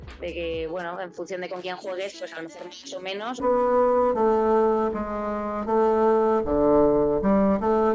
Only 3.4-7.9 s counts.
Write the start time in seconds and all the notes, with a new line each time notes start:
3.40 B3
4.14 A3
4.94 G#3
5.65 A3
6.44 D3
7.21 G3
7.60 A3